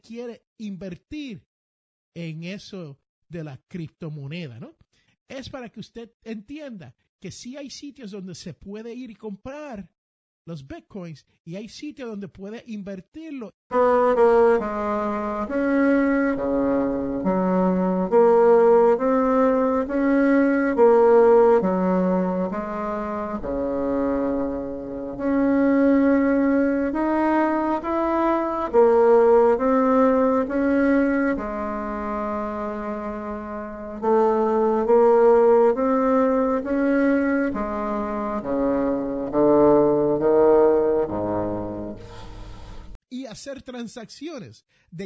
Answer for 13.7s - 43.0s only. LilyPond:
\new Staff \with { instrumentName = "bassoon" } { \time 4/4 \tempo 4 = 68 b8 ais8 gis4 cis'4 cis4 | fis4 ais4 c'4 cis'4 | ais4 fis4 gis4 cis4~ | cis4 cis'2 dis'4 |
e'4 ais4 c'4 cis'4 | gis2. a4 | ais4 c'4 cis'4 gis4 | cis4 d4 dis4 gis,4 | }